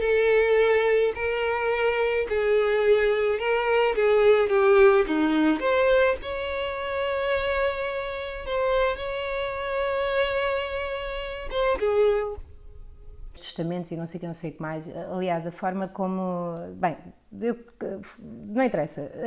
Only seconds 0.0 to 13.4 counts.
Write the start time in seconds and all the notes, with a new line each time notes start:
0.00 A4
1.14 A#4
2.29 G#4
3.39 A#4
3.95 G#4
4.49 G4
5.06 D#4
5.59 C5
6.22 C#5
8.46 C5
8.96 C#5
11.50 C5
11.79 G#4